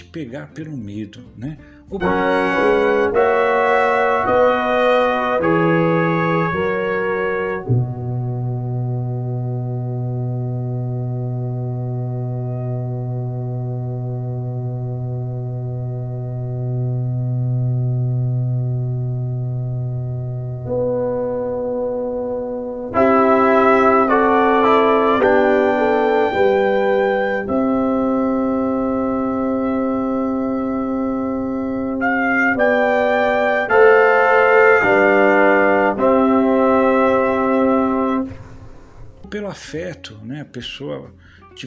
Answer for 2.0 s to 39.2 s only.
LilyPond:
<<
  \new Staff \with { instrumentName = "trumpet" } { \time 4/4 \tempo 4 = 53 fis''4 e''4 dis''4 cis''4~ | cis''4 dis''2.~ | dis''1~ | dis''1~ |
dis''2~ dis''8 e''4 d''8~ | d''8 g''2 e''4.~ | e''2~ e''8 f''8 g''4 | f''2 e''2 | }
  \new Staff \with { instrumentName = "horn" } { \time 4/4 ais'8 b'8 cis''4 b'2 | ais'4 b'2.~ | b'1~ | b'1~ |
b'2~ b'8 g'4 a'8~ | a'8 g'8 a'8 b'4 c''4.~ | c''2. d''4 | c''4 b'4 g'2 | }
  \new Staff \with { instrumentName = "trombone" } { \time 4/4 cis'4 fis'2 gis'4 | fis'1~ | fis'1~ | fis'1~ |
fis'2~ fis'8 e'4 fis'8 | e'8 d'4 g'2~ g'8~ | g'1 | a'4 d'4 c'2 | }
  \new Staff \with { instrumentName = "tuba" } { \time 4/4 fis8 gis8 ais4 b4 e4 | fis4 b,2.~ | b,1~ | b,1~ |
b,8 b2 c'4.~ | c'8 b4 g4 c'4.~ | c'2. b4 | a4 g4 c'2 | }
>>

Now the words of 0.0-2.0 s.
pegar pelo medo, né? ou